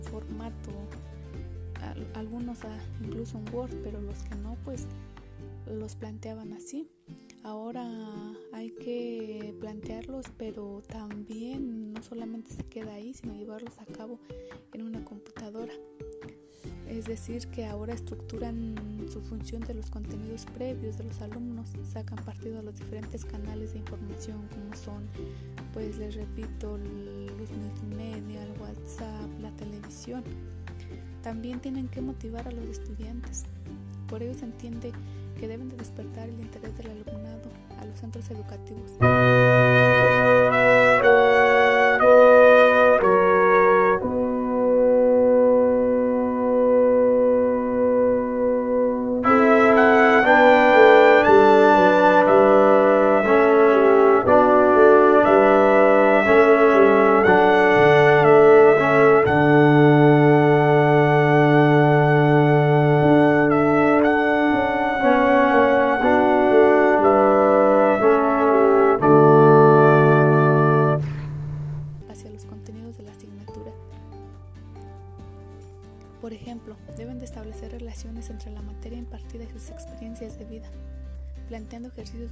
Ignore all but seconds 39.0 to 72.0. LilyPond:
<<
  \new Staff \with { instrumentName = "trumpet" } { \time 4/4 \tempo 4 = 60 dis''4. e''8 fis''4 dis''4 | cis''4 dis''2.~ | dis''2~ dis''16 e''8 fis''8 g''8.~ | g''16 a''4 e''2 d''8.~ |
d''16 e''2 fis''4 e''8.~ | e''16 fis''2.~ fis''8.~ | fis''8 e''8 fis''2. | e''2 d''2 | }
  \new Staff \with { instrumentName = "horn" } { \time 4/4 b'2 cis''4 b'4 | ais'4 b'2.~ | b'2~ b'16 a'4 b'8.~ | b'16 a'8 b'4. a'8 g'8 fis'8.~ |
fis'16 b'4 a'2~ a'8.~ | a'1~ | a'2 cis''4 fis'4 | b'4 a'8 g'8 fis'2 | }
  \new Staff \with { instrumentName = "trombone" } { \time 4/4 fis'1~ | fis'1~ | fis'2~ fis'16 e'4 d'8.~ | d'2~ d'16 cis'4 d'8.~ |
d'4~ d'16 cis'4 d'4. cis'16~ | cis'16 d'2.~ d'8.~ | d'2 cis'4 d'4~ | d'4 cis'4 a2 | }
  \new Staff \with { instrumentName = "tuba" } { \time 4/4 b,4 b4 ais4 b4 | fis4 b2.~ | b2~ b16 c'4 b8 a16~ | a16 g8 fis8 g4 a4 b8 a16~ |
a16 g4 a8 g8 fis8 d8 a8.~ | a16 d2.~ d8. | d'4. cis'8 b8 ais8 b8 a8 | g4 a4 d2 | }
>>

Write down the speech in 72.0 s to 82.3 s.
hacia los contenidos de la asignatura. Por ejemplo, deben de establecer relaciones entre la materia impartida y sus experiencias de vida, planteando ejercicios